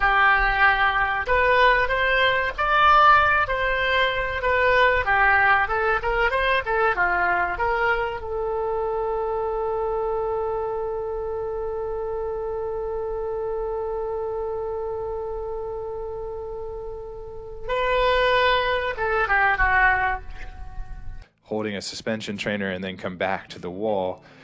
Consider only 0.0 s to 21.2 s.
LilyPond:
\new Staff \with { instrumentName = "oboe" } { \time 4/4 \tempo 4 = 95 g'2 b'4 c''4 | d''4. c''4. b'4 | g'4 a'8 ais'8 c''8 a'8 f'4 | ais'4 a'2.~ |
a'1~ | a'1~ | a'1 | b'2 a'8 g'8 fis'4 | }